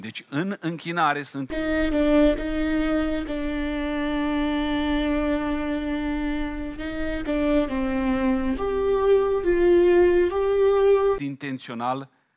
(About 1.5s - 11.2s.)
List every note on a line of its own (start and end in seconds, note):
1.50 1.91 D#4
1.91 2.35 D4
2.37 3.25 D#4
3.26 6.78 D4
6.78 7.22 D#4
7.26 7.68 D4
7.68 8.56 C4
8.57 9.43 G4
9.43 10.30 F4
10.30 11.18 G4